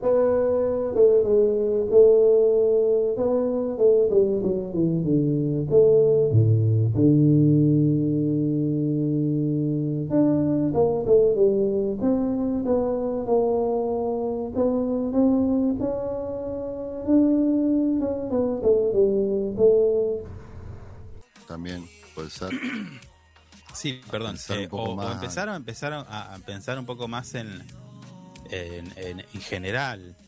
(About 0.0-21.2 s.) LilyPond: \new Staff \with { instrumentName = "tuba" } { \time 4/4 \tempo 4 = 95 b4. a8 gis4 a4~ | a4 b4 a8 g8 fis8 e8 | d4 a4 a,4 d4~ | d1 |
d'4 ais8 a8 g4 c'4 | b4 ais2 b4 | c'4 cis'2 d'4~ | d'8 cis'8 b8 a8 g4 a4 | }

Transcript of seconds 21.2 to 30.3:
también puede ser. Sí, perdón. Eh, o, o empezaron, empezaron a, a pensar un poco más en, en, en- en general.